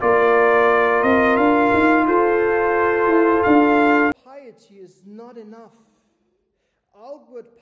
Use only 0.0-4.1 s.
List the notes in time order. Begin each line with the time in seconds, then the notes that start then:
0.00 A#3 F4 A#4 D5
1.02 C4 D#5
1.36 D4 F5
1.73 D#4
2.06 F4 A4 C5
3.07 E4
3.43 D4 F5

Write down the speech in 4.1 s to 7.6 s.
piety is not enough. Outward